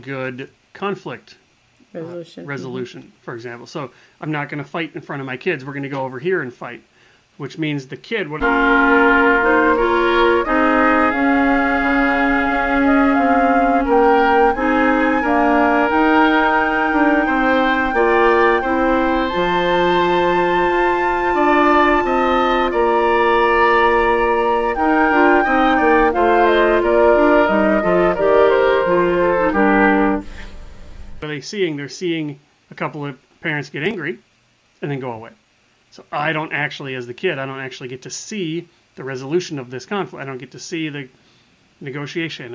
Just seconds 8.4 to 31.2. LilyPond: <<
  \new Staff \with { instrumentName = "flute" } { \time 4/4 \tempo 4 = 88 ais'4. c''8 cis''4 dis''4 | f''2~ f''8 dis''8 f''4 | g''4 gis''2 g''4~ | g''1 |
a''1~ | a''4 ais''2. | g''2 f''8 dis''8 d''4 | dis''4 d''8 c''4. ais'4 | }
  \new Staff \with { instrumentName = "oboe" } { \time 4/4 f'2 ais'4 gis'4~ | gis'1 | ais'4 gis'4 ais'2~ | ais'4 c''4 d''4 c''4~ |
c''2. d''4 | dis''4 d''2. | ais'4 dis''8 d''8 c''4 ais'4~ | ais'8 a'8 ais'4. a'8 g'4 | }
  \new Staff \with { instrumentName = "clarinet" } { \time 4/4 cis'4. dis'8 f'4 dis'4 | cis'1~ | cis'4 dis'4 ais4 dis'4~ | dis'2 f'4 e'4 |
f'1~ | f'1 | dis'8 f'8 dis'4 f'2 | dis'8 f'8 g'4 f'8. dis'16 d'4 | }
  \new Staff \with { instrumentName = "bassoon" } { \time 4/4 ais2. c'4 | cis'4 cis4 cis'4 c'4 | ais4 c'4 d'4 dis'4~ | dis'8 d'8 c'4 ais4 c'4 |
f2 f'4 d'4 | c'4 ais2. | dis'8 d'8 c'8 ais8 a4 ais8 d'8 | g8 f8 dis4 f4 g4 | }
>>